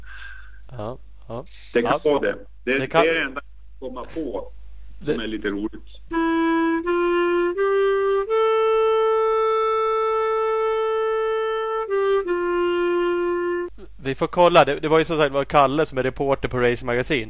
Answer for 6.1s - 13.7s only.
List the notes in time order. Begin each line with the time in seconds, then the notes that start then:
6.11 E4
6.83 F4
7.54 G4
8.26 A4
11.87 G4
12.24 F4